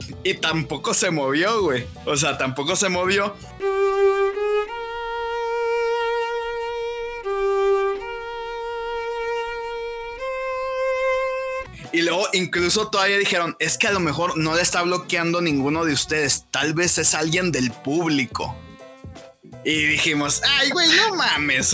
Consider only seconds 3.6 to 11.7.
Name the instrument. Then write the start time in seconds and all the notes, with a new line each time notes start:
violin
3.60 G4
4.34 G#4
4.67 A#4
7.23 G4
7.99 A#4
10.18 C5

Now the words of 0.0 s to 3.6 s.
Y tampoco se movió, güey. O sea, tampoco se movió.